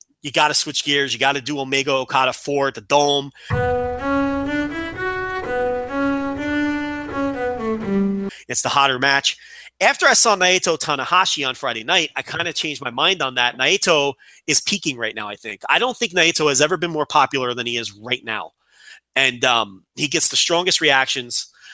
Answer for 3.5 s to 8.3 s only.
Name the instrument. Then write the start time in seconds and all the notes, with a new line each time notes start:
double bass
3.51 B3
3.99 C#4
4.46 D4
4.70 E4
4.95 F#4
5.45 B3
5.88 C#4
6.37 D4
7.11 C#4
7.34 B3
7.58 A3
7.83 G3